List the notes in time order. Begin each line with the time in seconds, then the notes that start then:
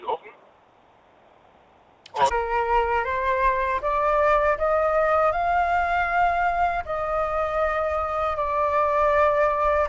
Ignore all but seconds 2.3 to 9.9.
2.30 A#4
3.04 C5
3.81 D5
4.58 D#5
5.32 F5
6.85 D#5
8.36 D5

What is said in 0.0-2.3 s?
offen. Was